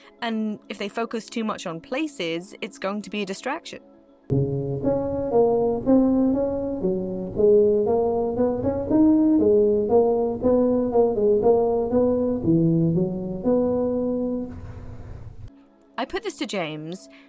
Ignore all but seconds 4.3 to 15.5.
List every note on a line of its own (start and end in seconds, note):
4.30 4.81 C#3
4.83 5.31 C#4
5.31 5.82 A#3
5.85 6.33 C4
6.33 6.81 C#4
6.81 7.32 F#3
7.36 7.86 G#3
7.86 8.36 A#3
8.36 8.62 B3
8.62 8.88 C#4
8.90 9.38 D#4
9.38 9.88 G#3
9.88 10.39 A#3
10.42 10.91 B3
10.91 11.15 A#3
11.15 11.40 G#3
11.42 11.90 A#3
11.90 12.41 B3
12.43 12.94 E3
12.94 13.44 F#3
13.44 14.45 B3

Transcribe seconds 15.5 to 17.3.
I put this to James.